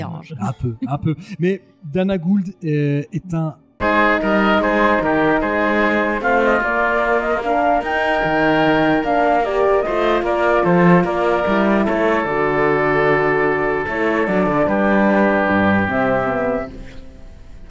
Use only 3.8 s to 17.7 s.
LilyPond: <<
  \new Staff \with { instrumentName = "flute" } { \time 4/4 \tempo 4 = 149 c''4 dis''4 c''4 ais'4 | c''2 f''8 dis''8 d''4~ | d''8 dis''8 f''4 g''2~ | g''4 f''4 d''4 dis''4 |
d''4 c''4 d''2 | cis''4 d''2.~ | d''4 cis''4 d''4 b'4~ | b'2 e''2 | }
  \new Staff \with { instrumentName = "oboe" } { \time 4/4 gis'4 ais'4 gis'4 g'4 | gis'2 f'2~ | f'4 ais'2.~ | ais'2. c''4 |
ais'4 a'4 ais'2 | a'1~ | a'2. g'4~ | g'1 | }
  \new Staff \with { instrumentName = "horn" } { \time 4/4 dis'1~ | dis'2 c'4 ais4~ | ais4 d'4 dis'2~ | dis'4 d'4 g'4 f'4~ |
f'2. e'4~ | e'4 fis'2.~ | fis'4 e'4 d'2~ | d'2 c'4 b4 | }
  \new Staff \with { instrumentName = "cello" } { \time 4/4 gis4 g4 gis4 dis4 | gis2 a4 ais4~ | ais2 dis'4 dis4~ | dis4 ais2 a4 |
ais4 f4 ais4 g4 | a4 d2.~ | d4 a4 fis8 d8 g4~ | g4 g,4 c2 | }
>>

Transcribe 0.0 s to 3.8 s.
dérange. Un peu, un peu. Mais Dana Gould est, est un